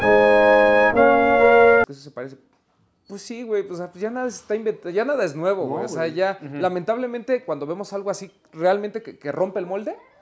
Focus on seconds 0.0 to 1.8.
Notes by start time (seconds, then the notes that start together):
0.00 G#3 D#4 C5 G#5
0.92 A#3 C#4 C#5 F5
1.39 A#4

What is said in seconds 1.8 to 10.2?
que eso se parece. Pues sí, güey, pues, ya nada está inventado, ya nada es nuevo, güey. No, o sea, ya, lamentablemente, cuando vemos algo así realmente que, que rompe el molde,